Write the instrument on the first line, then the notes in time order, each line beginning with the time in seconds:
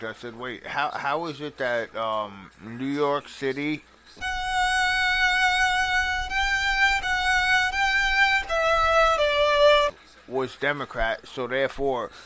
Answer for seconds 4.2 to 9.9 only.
violin
4.20 F#5
6.29 G5
7.02 F#5
7.72 G5
8.49 E5
9.17 D5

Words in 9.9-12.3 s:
was Democrat, so therefore,